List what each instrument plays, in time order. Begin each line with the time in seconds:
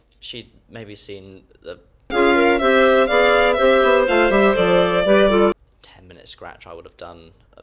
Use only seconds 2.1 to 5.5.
2.10 bassoon C#4, clarinet F4 G#4, violin F5
2.35 clarinet A#4
2.59 bassoon C4, clarinet G4 C5, violin E5
3.07 bassoon B3, clarinet G#4 D5, violin F5
3.53 clarinet G4 C5, violin E5
3.60 bassoon C4
3.83 bassoon B3
4.07 bassoon A3, clarinet F4, violin F5
4.29 bassoon G3, clarinet G4, violin E5
4.54 bassoon F3, clarinet A4, violin D5
5.05 bassoon G3, clarinet G4 B4
5.30 clarinet F4 A4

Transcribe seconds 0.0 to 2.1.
She'd maybe seen the